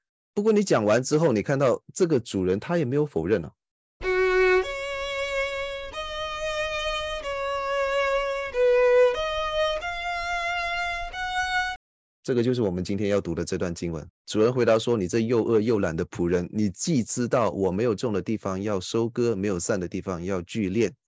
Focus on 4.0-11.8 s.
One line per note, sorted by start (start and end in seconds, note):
4.03 4.62 F#4
4.62 5.91 C#5
5.93 7.22 D#5
7.23 8.52 C#5
8.53 9.14 B4
9.14 9.78 D#5
9.81 11.10 F5
11.12 11.76 F#5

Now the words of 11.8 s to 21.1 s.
这个就是我们今天要读的这段经文。主人回答说：“你这又饿又懒的仆人，你既知道我没有种的地方要收割，没有散的地方要聚敛，